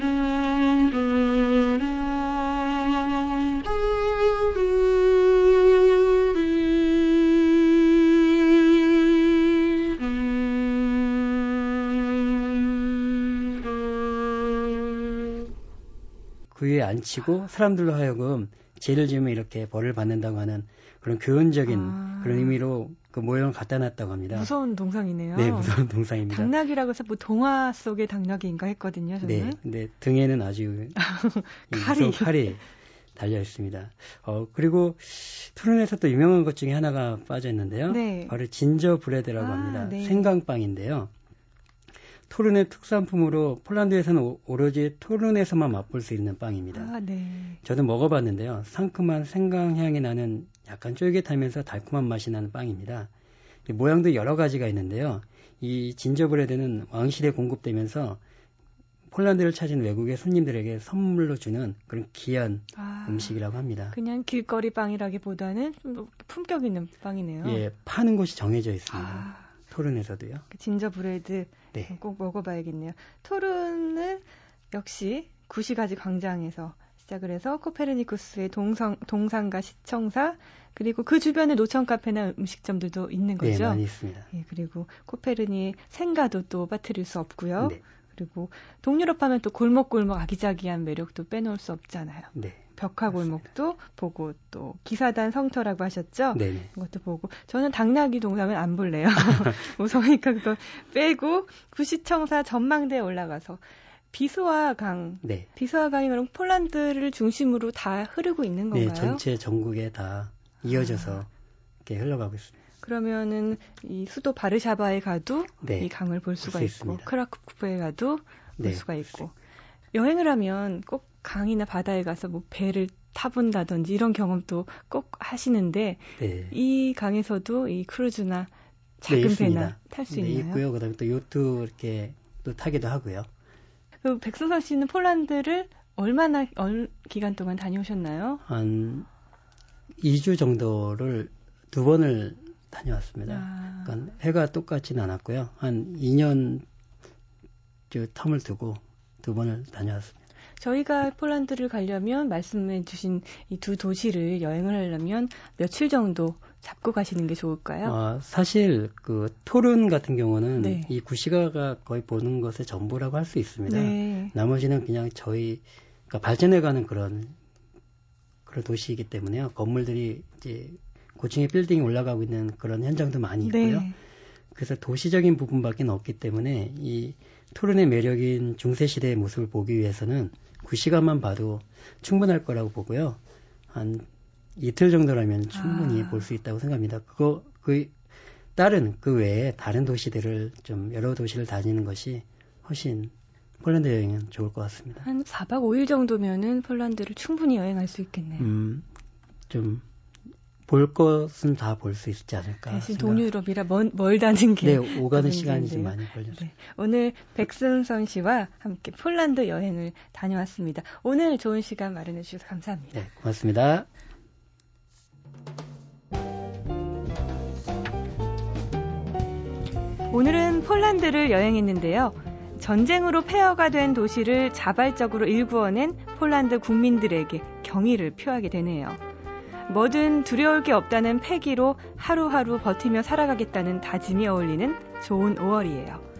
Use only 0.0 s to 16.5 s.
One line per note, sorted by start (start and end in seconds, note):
0.00 0.91 C#4
0.92 1.79 B3
1.79 3.61 C#4
3.65 4.55 G#4
4.55 6.34 F#4
6.34 9.98 E4
9.98 13.62 B3
13.63 15.45 A#3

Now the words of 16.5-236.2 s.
그 위에 앉히고 사람들로 하여금 죄를 지으면 이렇게 벌을 받는다고 하는 그런 교훈적인 아. 그런 의미로 그 모형을 갖다 놨다고 합니다. 무서운 동상이네요. 네, 무서운 동상입니다. 당나귀라고 해서 뭐 동화 속의 당나귀인가 했거든요, 저는. 네, 근데 등에는 아주 칼이 칼이 달려 있습니다. 어, 그리고 토론에서 또 유명한 것 중에 하나가 빠져 있는데요. 네. 바로 진저 브레드라고 아, 합니다. 네. 생강빵인데요. 토른의 특산품으로 폴란드에서는 오로지 토른에서만 맛볼 수 있는 빵입니다. 아, 네. 저도 먹어봤는데요. 상큼한 생강 향이 나는 약간 쫄깃하면서 달콤한 맛이 나는 빵입니다. 모양도 여러 가지가 있는데요. 이 진저브레드는 왕실에 공급되면서 폴란드를 찾은 외국의 손님들에게 선물로 주는 그런 귀한 아, 음식이라고 합니다. 그냥 길거리 빵이라기보다는 좀 품격 있는 빵이네요. 예, 파는 곳이 정해져 있습니다. 아, 토른에서도요. 그 진저 브레드 네. 꼭 먹어봐야겠네요. 토른은 역시 구시가지 광장에서 시작을 해서 코페르니쿠스의 동성, 동상과 시청사 그리고 그 주변에 노천 카페나 음식점들도 있는 네, 거죠. 네, 많이 있습니다. 예, 그리고 코페르니 생가도 또 빠뜨릴 수 없고요. 네. 그리고 동유럽 하면 또 골목골목 아기자기한 매력도 빼놓을 수 없잖아요. 네. 벽화 골목도 보고 또 기사단 성터라고 하셨죠? 네. 그것도 보고 저는 당나귀 동상은 안 볼래요. 무서우니까 그거 빼고 구시청사 전망대에 올라가서 비수와 강, 네. 비수와 강이 그럼 폴란드를 중심으로 다 흐르고 있는 네, 건가요? 네, 전체 전국에 다 이어져서 아. 이렇게 흘러가고 있습니다. 그러면은 이 수도 바르샤바에 가도 네. 이 강을 볼 수가 볼 있고 크라쿠프에 가도 볼 네. 수가 있고 여행을 하면 꼭 강이나 바다에 가서 뭐 배를 타본다든지 이런 경험도 꼭 하시는데 네. 이 강에서도 이 크루즈나 작은 네, 배나 탈수 네, 있나요? 있고요. 그다음에 또 요트 이렇게 또 타기도 하고요. 그 백승선 씨는 폴란드를 얼마나 얼 기간 동안 다녀오셨나요? 한 2주 정도를 두 번을 다녀왔습니다. 아. 그러니까 해가 똑같지는 않았고요. 한 2년 그 텀을 두고 두 번을 다녀왔습니다. 저희가 폴란드를 가려면 말씀해 주신 이두 도시를 여행을 하려면 며칠 정도 잡고 가시는 게 좋을까요? 아, 사실 그 토른 같은 경우는 네. 이 구시가가 거의 보는 것의 전부라고 할수 있습니다. 네. 나머지는 그냥 저희 그러니까 발전해가는 그런 그런 도시이기 때문에요. 건물들이 이제 고층의 빌딩이 올라가고 있는 그런 현장도 많이 있고요. 네. 그래서 도시적인 부분밖에 없기 때문에 이 토론의 매력인 중세 시대의 모습을 보기 위해서는 그 시간만 봐도 충분할 거라고 보고요. 한 이틀 정도라면 충분히 아. 볼수 있다고 생각합니다. 그거, 그, 다른, 그 외에 다른 도시들을 좀 여러 도시를 다니는 것이 훨씬 폴란드 여행은 좋을 것 같습니다. 한 4박 5일 정도면은 폴란드를 충분히 여행할 수 있겠네요. 음, 좀볼 것은 다볼수 있지 않을까. 대신 동유럽이라 멀, 멀다는 게. 네, 오가는 시간이 좀 많이 걸렸어요. 네. 오늘 백승선 씨와 함께 폴란드 여행을 다녀왔습니다. 오늘 좋은 시간 마련해 주셔서 감사합니다. 네, 고맙습니다. 오늘은 폴란드를 여행했는데요. 전쟁으로 폐허가 된 도시를 자발적으로 일구어낸 폴란드 국민들에게 경의를 표하게 되네요. 뭐든 두려울 게 없다는 패기로 하루하루 버티며 살아가겠다는 다짐이 어울리는 좋은 5월이에요.